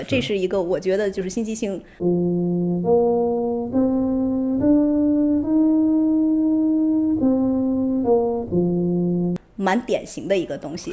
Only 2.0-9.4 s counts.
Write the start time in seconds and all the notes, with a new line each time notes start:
2.00 F3
2.83 A#3
3.72 C4
4.60 D4
5.43 D#4
7.20 C4
8.04 A#3
8.51 F3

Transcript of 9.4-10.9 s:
蛮典型的一个东西。